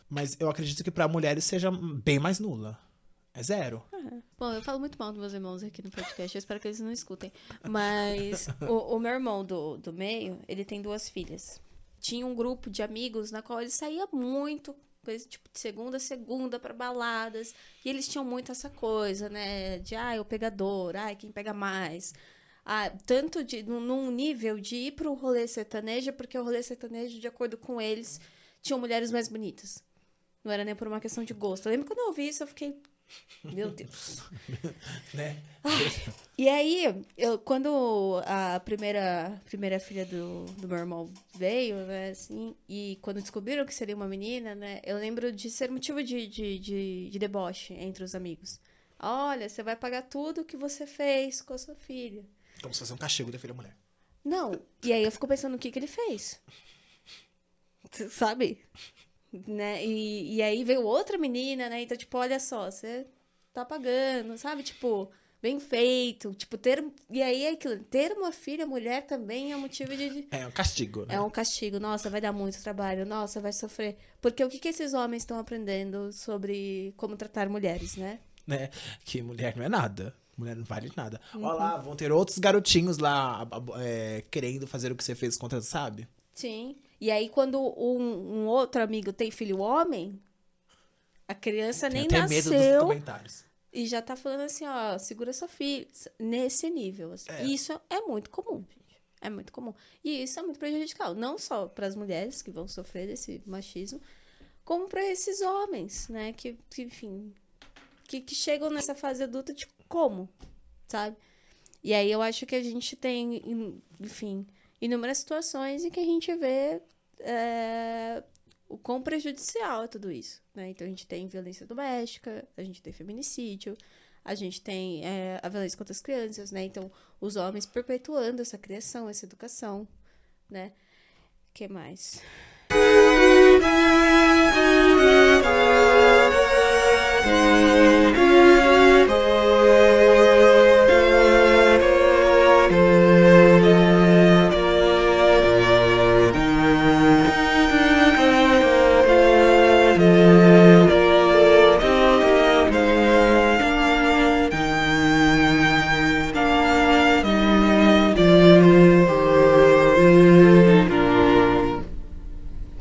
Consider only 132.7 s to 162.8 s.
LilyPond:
<<
  \new Staff \with { instrumentName = "violin" } { \time 4/4 \tempo 4 = 66 fis''4 gis''4. fis''8 f''4 | fis''2 f''4 dis''4~ | dis''4 f''4 cis''4 c''4 | dis''4 d''2 g''4~ |
g''2 f''4 dis''4 | d''4 dis''4 f''2 | g''2 f''4 dis''4 | d''8 c''2~ c''8 ais'4 | }
  \new Staff \with { instrumentName = "violin" } { \time 4/4 b'4 e''4 dis''4 cis''4~ | cis''4 c''4 cis''4 c''4~ | c''2~ c''8 ais'8 a'4~ | a'4 ais'2.~ |
ais'4 c''2 a'4 | ais'8 a'8 g'4 c''4 ais'4~ | ais'1~ | ais'2~ ais'8 a'8 f'4 | }
  \new Staff \with { instrumentName = "viola" } { \time 4/4 gis'8 fis'8 e'4 fis'4 gis'4 | ais'4 dis'4 f'8 fis'8 gis'4~ | gis'4 f'2.~ | f'2. dis'4~ |
dis'2 f'2~ | f'4 dis'2 d'4 | dis'2 d'4 dis'4 | f'4 g'4 f'8. dis'16 d'4 | }
  \new Staff \with { instrumentName = "cello" } { \time 4/4 dis'4 e'4 dis'8 cis'8 b4 | ais4 gis4 cis'4 gis4~ | gis4 a4 ais4 f4~ | f4 ais4 ais,4 dis4 |
dis'8 d'8 c'8 ais8 a4 f4 | ais4 c'8 ais8 gis4 ais4 | dis2 ais4 g4 | f4 dis4 f4 ais,4 | }
>>